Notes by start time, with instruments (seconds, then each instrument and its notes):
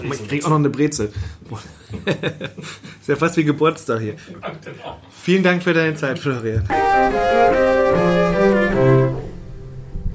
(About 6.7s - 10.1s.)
6.70 double bass D#4, cello G4, horn A#4, flute G5
6.91 double bass C4, horn D#5
7.10 double bass G#3, cello G#4, horn C5, flute F5
7.30 double bass A#3
7.50 double bass C4, cello G4, flute D#5
7.75 flute D5
7.93 double bass F3, cello G#4
8.31 double bass G3, cello G4, horn B4
8.52 cello F4
8.72 double bass C3, cello E4, horn G4, flute C5